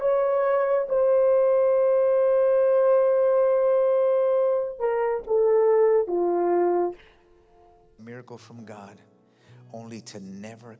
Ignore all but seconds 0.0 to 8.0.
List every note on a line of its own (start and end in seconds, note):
0.00 0.87 C#5
0.89 4.79 C5
4.79 5.23 A#4
5.26 6.07 A4
6.07 6.94 F4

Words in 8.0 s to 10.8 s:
miracle from God only to never